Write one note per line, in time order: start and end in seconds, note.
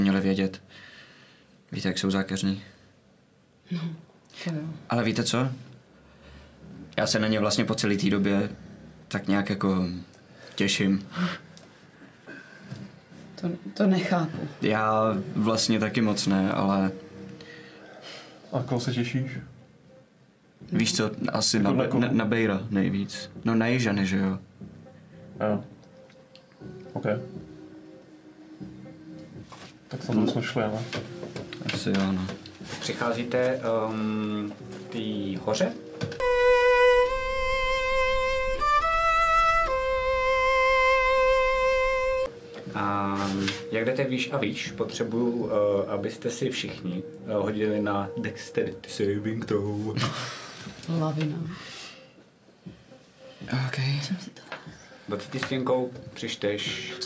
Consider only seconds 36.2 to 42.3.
36.20 37.07 B4
37.07 38.59 C5
38.60 38.81 D5
38.81 39.67 E5
39.67 42.26 C5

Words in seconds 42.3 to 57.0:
a jak jdete výš a výš, potřebuju, uh, abyste si všichni uh, hodili na Dexterity Saving Throw. Lavina. OK. 20 stěnkou přišteš